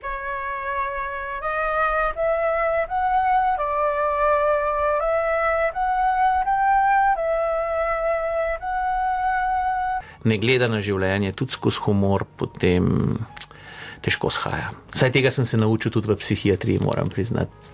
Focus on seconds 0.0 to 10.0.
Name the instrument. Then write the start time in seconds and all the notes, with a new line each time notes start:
flute
0.02 C#5
1.41 D#5
2.15 E5
2.88 F#5
3.57 D5
4.99 E5
5.73 F#5
6.44 G5
7.15 E5
8.59 F#5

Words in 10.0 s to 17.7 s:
ne gleda na življenje, tudi skozi humor, potem težko shaja. Saj tega sem se naučil tudi v psihiatriji, moram priznati.